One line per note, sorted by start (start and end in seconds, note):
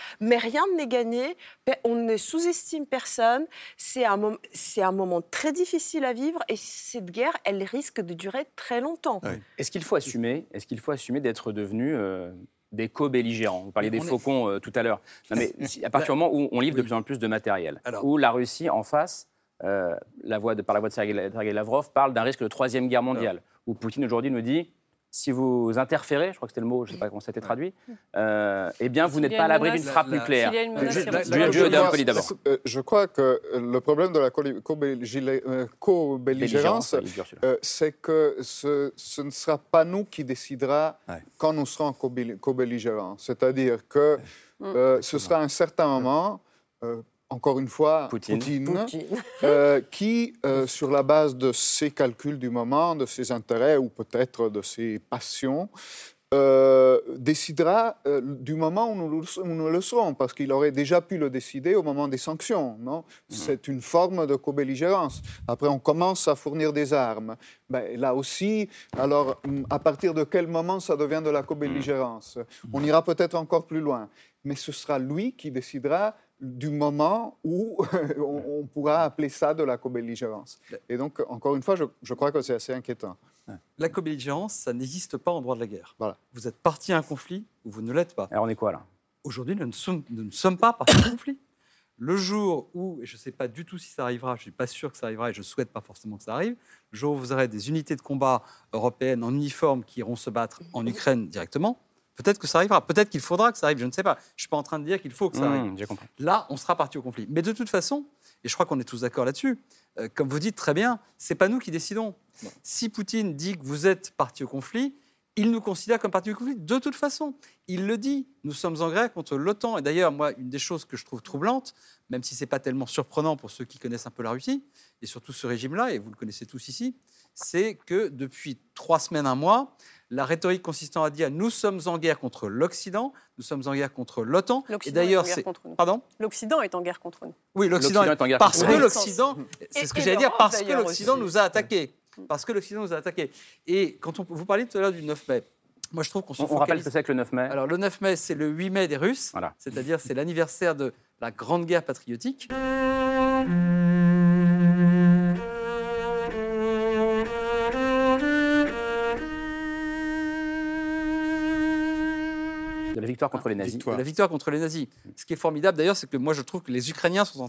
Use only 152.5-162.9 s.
152.50 153.45 C4
153.46 155.36 F3
155.36 156.31 A#3
156.31 157.25 A3
157.25 157.73 A#3
157.73 158.20 C4
158.20 158.67 D4
158.69 159.17 A#3
159.18 162.95 D#4